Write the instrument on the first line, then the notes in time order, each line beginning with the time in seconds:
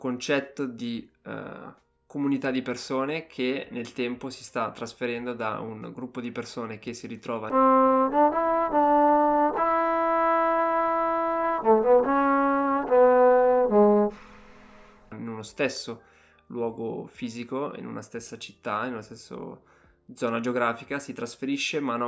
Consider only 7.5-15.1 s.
trombone
7.50 C4
8.11 D4
8.31 E4
8.71 D4
9.57 E4
11.62 A3
11.82 B3
12.04 C#4
12.88 B3
13.68 G#3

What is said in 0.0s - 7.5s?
concetto di uh, comunità di persone che nel tempo si sta trasferendo da un gruppo di persone che si ritrova